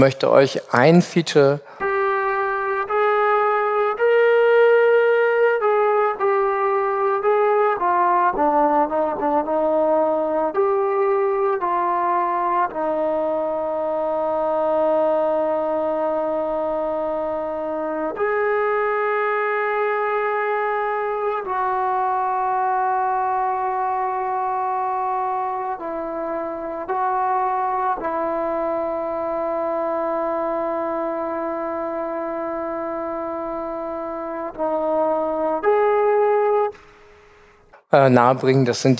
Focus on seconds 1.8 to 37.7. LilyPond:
\new Staff \with { instrumentName = "trombone" } { \time 4/4 \tempo 4 = 55 g'4 gis'4 ais'4. gis'8 | g'4 gis'8 f'8 d'8 dis'16 d'16 dis'4 | g'4 f'4 dis'2~ | dis'2. gis'4~ |
gis'2 fis'2~ | fis'2 e'4 fis'4 | e'1~ | e'2 dis'4 gis'4 | }